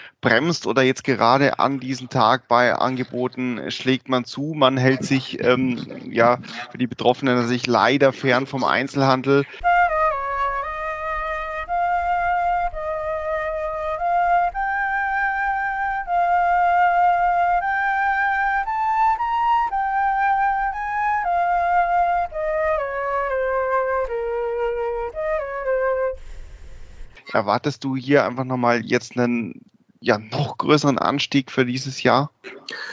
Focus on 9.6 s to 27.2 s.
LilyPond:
\new Staff \with { instrumentName = "flute" } { \time 4/4 \tempo 4 = 116 f''8 dis''8 cis''4 dis''2 | f''2 dis''2~ | dis''8 f''4 g''2~ g''8~ | g''8 f''2. g''8~ |
g''4. a''4 ais''4 g''8~ | g''4. gis''4 f''4.~ | f''8 dis''4 cis''4 c''4. | ais'2 dis''8 cis''8 c''4 | }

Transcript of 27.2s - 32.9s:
Erwartest du hier einfach nochmal jetzt einen ja noch größeren Anstieg für dieses Jahr?